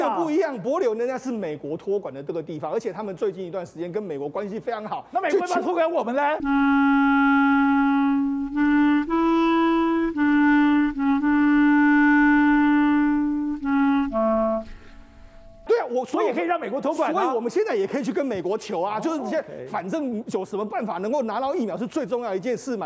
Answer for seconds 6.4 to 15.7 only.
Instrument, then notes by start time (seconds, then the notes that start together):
clarinet
6.40 C#4
8.52 D4
9.06 E4
10.13 D4
10.93 C#4
11.19 D4
13.60 C#4
14.09 A3